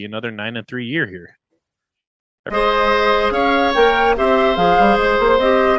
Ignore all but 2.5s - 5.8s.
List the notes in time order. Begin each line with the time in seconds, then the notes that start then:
2.50 G#3 G#4 C5 D#5
3.30 C#4 C#5 F5
3.74 A#3 A#4 G5
4.16 C4 G4 C5 E5
4.55 F3 G#4 F5
4.79 G3
4.97 G#3 C5
5.19 A#3
5.38 C4 G4 D#5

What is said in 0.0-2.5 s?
another nine and three year here. I